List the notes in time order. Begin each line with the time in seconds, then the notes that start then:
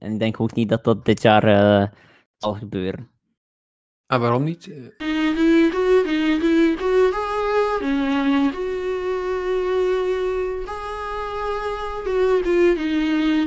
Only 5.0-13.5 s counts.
5.00 D#4
5.35 E4
5.72 F#4
6.04 D#4
6.40 E4
6.79 F#4
7.12 G#4
7.80 C#4
8.53 F#4
10.67 G#4
12.06 F#4
12.44 F4
12.76 D#4